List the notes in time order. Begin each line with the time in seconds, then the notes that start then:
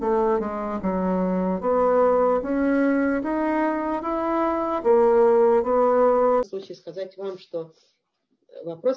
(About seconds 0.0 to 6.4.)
0.00 A3
0.39 G#3
0.82 F#3
1.60 B3
2.42 C#4
3.23 D#4
4.02 E4
4.83 A#3
5.63 B3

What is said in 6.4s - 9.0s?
случае сказать вам, что вопрос,